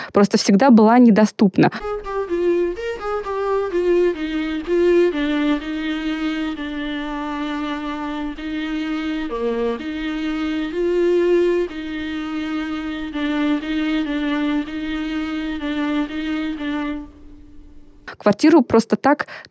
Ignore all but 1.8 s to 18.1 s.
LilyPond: \new Staff \with { instrumentName = "viola" } { \time 4/4 \tempo 4 = 126 gis'8 g'8 f'4 ais'8 gis'8 g'4 | f'4 dis'4 f'4 d'4 | dis'2 d'2~ | d'4.~ d'16 dis'2 ais16~ |
ais8. dis'2 f'4~ f'16~ | f'8. dis'2. d'16~ | d'8. dis'4 d'4~ d'16 dis'4~ | dis'4 d'4 dis'4 d'4 | }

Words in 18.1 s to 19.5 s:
Квартиру просто так